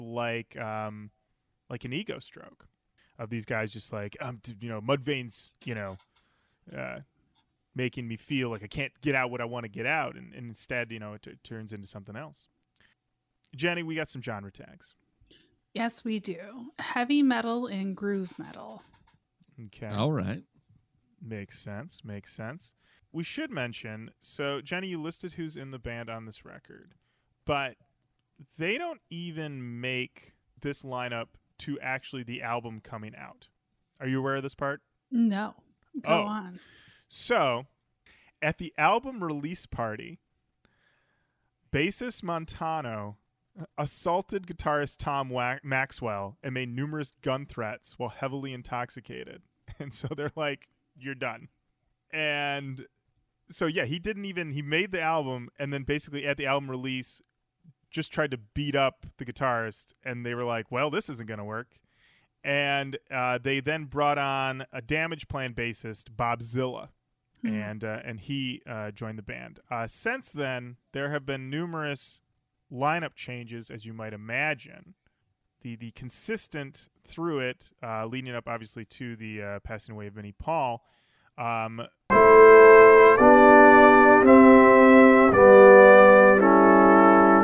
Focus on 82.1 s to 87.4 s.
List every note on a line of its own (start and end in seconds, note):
82.10 83.19 A3
82.10 83.18 E4
82.10 83.16 A4
82.10 83.17 C5
83.16 84.22 B3
83.16 84.24 D4
83.16 86.37 G4
83.16 84.24 D5
84.22 85.29 C4
84.22 85.31 C4
84.22 85.32 E5
85.32 87.44 G3
85.32 86.39 B3
85.32 86.39 D5
86.37 87.44 C#4
86.37 87.44 E4
86.37 87.44 A4